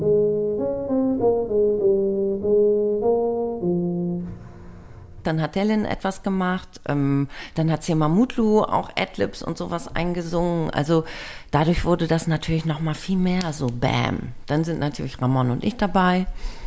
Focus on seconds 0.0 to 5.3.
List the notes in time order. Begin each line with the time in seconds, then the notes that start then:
0.00 G#3
0.58 C#4
0.88 C4
1.20 A#3
1.48 G#3
1.79 G3
2.41 G#3
3.01 A#3
3.61 F3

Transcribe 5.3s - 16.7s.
Dann hat Dellin etwas gemacht. Ähm, dann hat Sema Mutlu auch Adlibs und sowas eingesungen. Also dadurch wurde das natürlich noch mal viel mehr so Bam. Dann sind natürlich Ramon und ich dabei.